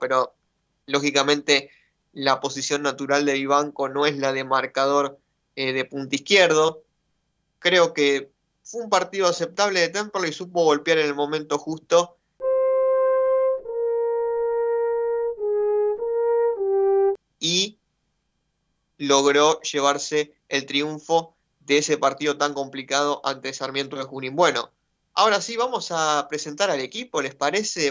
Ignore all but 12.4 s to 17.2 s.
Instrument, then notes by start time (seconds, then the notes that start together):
horn
12.40 C5
13.65 A#4
15.37 G#4
15.98 A#4
16.56 G4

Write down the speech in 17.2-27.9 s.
y logró llevarse el triunfo de ese partido tan complicado ante Sarmiento de Junín. Bueno, ahora sí vamos a presentar al equipo, ¿les parece?